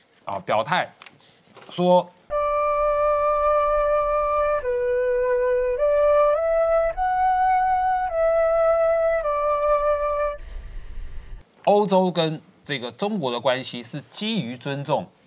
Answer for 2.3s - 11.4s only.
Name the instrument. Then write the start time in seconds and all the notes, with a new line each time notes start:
flute
2.30 D5
4.62 B4
5.77 D5
6.34 E5
6.95 F#5
8.08 E5
9.22 D5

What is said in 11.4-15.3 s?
欧洲跟这个中国的关系是基于尊重